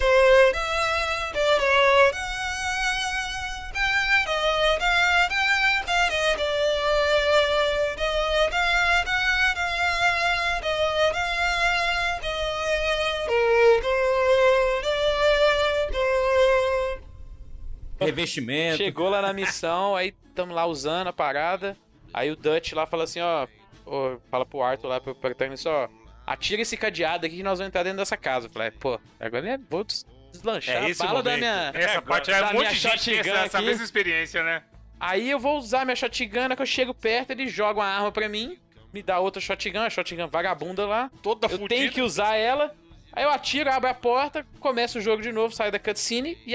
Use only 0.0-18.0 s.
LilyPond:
\new Staff \with { instrumentName = "violin" } { \time 4/4 \tempo 4 = 113 c''4 e''4. d''8 cis''4 | fis''2. g''4 | dis''4 f''4 g''4 f''8 dis''8 | d''2. dis''4 |
f''4 fis''4 f''2 | dis''4 f''2 dis''4~ | dis''4 ais'4 c''2 | d''2 c''2 | }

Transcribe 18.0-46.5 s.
o revestimento. Chegou lá na missão, aí tamo lá usando a parada. Aí o Dutch lá fala assim, ó, ó, fala pro Arthur lá, pro protagonista, ó, atira esse cadeado aqui que nós vamos entrar dentro dessa casa. Eu falei, pô, agora eu vou des- deslanchar É a o bala da minha... Essa parte é um monte minha de gente essa, mesma experiência, né? Aí eu vou usar minha shotgun, que eu chego perto, ele joga uma arma pra mim, me dá outra shotgun, a shotgun vagabunda lá. Toda eu fudida. tenho que usar ela. Aí eu atiro, abro a porta, começa o jogo de novo, saio da cutscene e